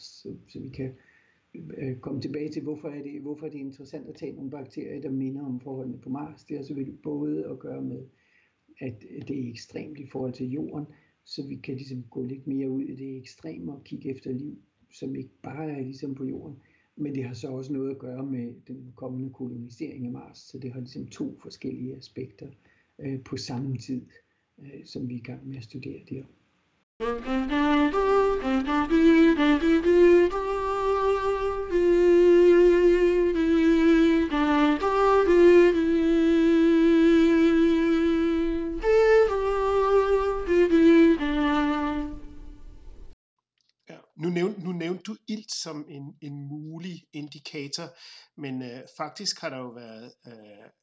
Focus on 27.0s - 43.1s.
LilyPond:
\new Staff \with { instrumentName = "viola" } { \time 4/4 \tempo 4 = 127 ais8 c'8 d'4 g'4 c'8 d'8 | e'4 d'8 e'8 f'4 g'4~ | g'2 f'2~ | f'4. e'2 d'8~ |
d'8 g'4 f'4 e'4.~ | e'1~ | e'4 a'4 g'2~ | g'8 f'8 e'4 d'2 | }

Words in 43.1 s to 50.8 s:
Ja, nu, nævnte, nu nævnte du ilt som en, en mulig indikator, men øh, faktisk har der jo været øh,